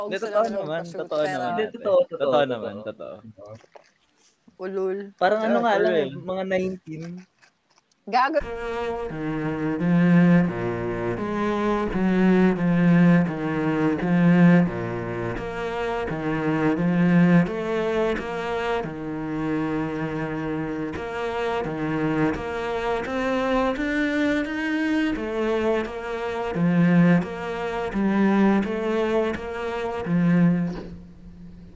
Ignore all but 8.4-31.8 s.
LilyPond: \new Staff \with { instrumentName = "cello" } { \time 4/4 \tempo 4 = 86 ais4 dis4 f4 ais,4 | gis4 fis4 f4 dis4 | f4 ais,4 ais4 dis4 | f4 a4 ais4 dis4~ |
dis2 ais4 dis4 | ais4 c'4 d'4 dis'4 | a4 ais4 f4 ais4 | g4 a4 ais4 f4 | }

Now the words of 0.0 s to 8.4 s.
ako. Hindi, totoo naman. Totoo pero naman. Hindi, totoo, totoo, Totoo naman. Totoo. Ulul. Parang Yeah, ano nga lang, mga 19. Gago